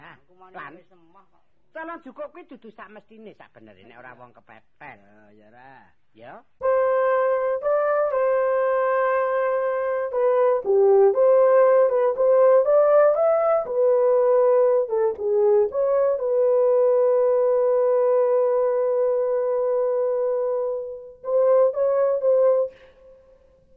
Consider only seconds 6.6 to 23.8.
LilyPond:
\new Staff \with { instrumentName = "horn" } { \time 4/4 \tempo 4 = 119 c''2 d''4 c''4~ | c''2. b'4 | g'4 c''4. b'8 c''4 | d''4 e''4 b'2~ |
b'8 a'8 gis'4 cis''4 b'4~ | b'1~ | b'1~ | b'4 c''4 cis''4 c''4 | }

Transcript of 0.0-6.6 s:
Nah, lan wis semah kok. colong jukuk kuwi dudu sak mestine sak benere nek ora wong kepepet. ya ra. Ya,